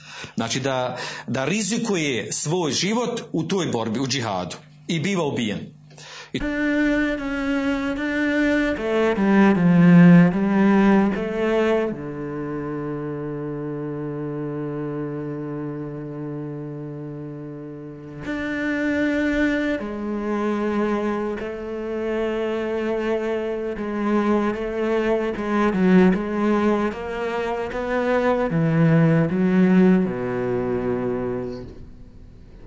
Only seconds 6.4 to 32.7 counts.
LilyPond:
\new Staff \with { instrumentName = "cello" } { \time 4/4 \tempo 4 = 76 d'4 cis'4 d'4 a8 g8 | f4 g4 a4 d4~ | d1~ | d2. d'4~ |
d'4 gis2 a4~ | a2 gis4 a4 | gis8 fis8 gis4 ais4 b4 | e4 fis4 b,2 | }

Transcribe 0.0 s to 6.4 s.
Znači da, da rizikuje svoj život u toj borbi, u džihadu i biva ubijen. I